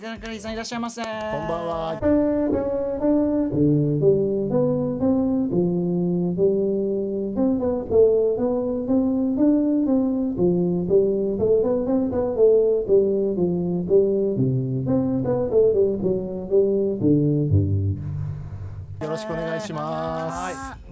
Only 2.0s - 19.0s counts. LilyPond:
\new Staff \with { instrumentName = "tuba" } { \time 4/4 \tempo 4 = 120 d'4 cis'4 d'4 d4 | g4 b4 c'4 f4~ | f8. g2 c'8 b8 a16~ | a8. b4 c'4 d'4 c'16~ |
c'8. f4 g4 a8 b8 c'16~ | c'16 b8 a4 g4 f4 g16~ | g8. c4 c'8. b8 a8 g8 | fis4 g4 d4 g,4 | }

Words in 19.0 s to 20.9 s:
よろしくお願いします。